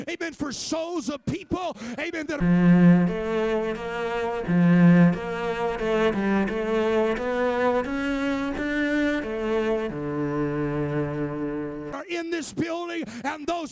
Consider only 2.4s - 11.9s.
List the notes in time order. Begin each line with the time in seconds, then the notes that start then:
2.40 F3
3.07 A3
3.75 A#3
4.47 F3
5.13 A#3
5.79 A3
6.13 G3
6.48 A3
7.17 B3
7.84 C#4
8.57 D4
9.22 A3
9.90 D3